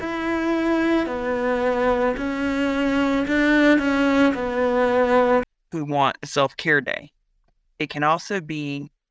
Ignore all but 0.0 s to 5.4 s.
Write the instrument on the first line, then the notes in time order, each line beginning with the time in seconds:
cello
0.00 E4
1.06 B3
2.17 C#4
3.27 D4
3.78 C#4
4.34 B3